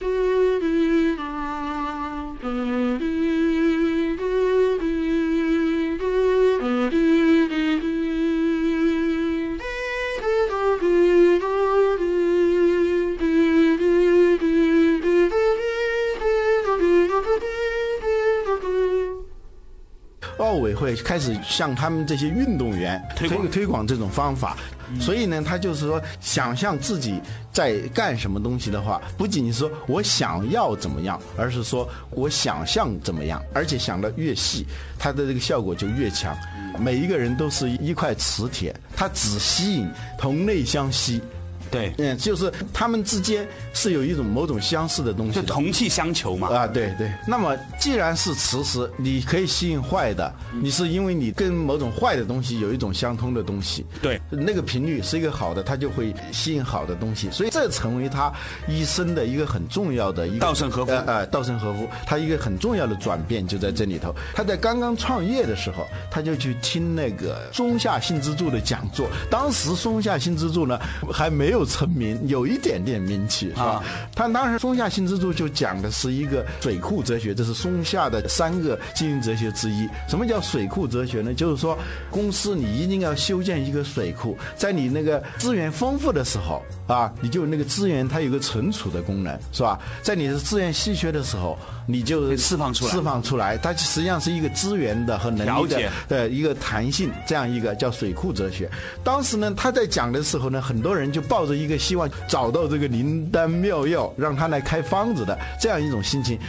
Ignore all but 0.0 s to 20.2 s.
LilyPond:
\new Staff \with { instrumentName = "viola" } { \time 4/4 \tempo 4 = 100 fis'4 e'4 d'2 | b4 e'2 fis'4 | e'2 fis'4 b8 e'8~ | e'8 dis'8 e'2. |
b'4 a'8 g'8 f'4 g'4 | f'2 e'4 f'4 | e'4 f'8 a'8 ais'4 a'8. g'16 | f'8 g'16 a'16 ais'4 a'8. g'16 fis'4 | }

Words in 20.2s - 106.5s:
奥委会开始向他们这些运动员推广推广这种方法，所以呢，他就是说，想象自己在干什么东西的话，不仅仅是说我想要怎么样，而是说我想象怎么样，而且想的越细，它的这个效果就越强。每一个人都是一块磁铁，它只吸引同类相吸。对，嗯，就是他们之间是有一种某种相似的东西的。就同气相求嘛。啊，对对。那么既然是磁石，你可以吸引坏的，你是因为你跟某种坏的东西有一种相通的东西。对那个频率是一个好的，它就会吸引好的东西，所以这成为他一生的一个很重要的一个稻盛和夫呃呃，稻盛和夫他一个很重要的转变就在这里头。他在刚刚创业的时候，他就去听那个松下幸之助的讲座。当时松下幸之助呢还没有成名，有一点点名气，是吧？他当时松下幸之助就讲的是一个水库哲学，这是松下的三个经营哲学之一。什么叫水库哲学呢？就是说，公司你一定要修建一个水库，在你那个资源丰富的时候啊，你就那个资源它有个存储的功能，是吧？在你的资源稀缺的时候，你就释放出来释放出来。它实际上是一个资源的和能力的调节的一个弹性，这样一个叫水库哲学。当时呢，他在讲的时候呢，很多人就抱着一个希望找到这个灵丹妙药，让他来开方子的这样一种心情。